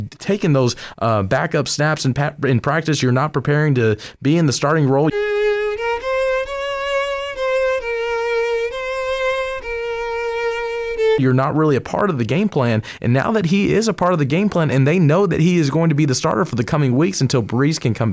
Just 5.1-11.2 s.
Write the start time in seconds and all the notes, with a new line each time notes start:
5.11 G#4
5.76 A#4
6.01 C5
6.45 C#5
7.35 C5
7.80 A#4
8.70 C5
9.62 A#4
10.96 A4